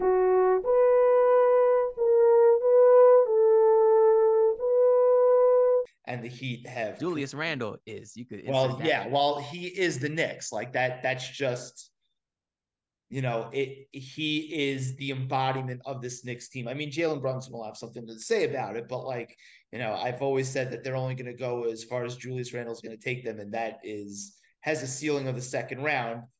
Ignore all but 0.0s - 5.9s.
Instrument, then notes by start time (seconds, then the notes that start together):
horn
0.00 F#4
0.63 B4
1.97 A#4
2.61 B4
3.26 A4
4.58 B4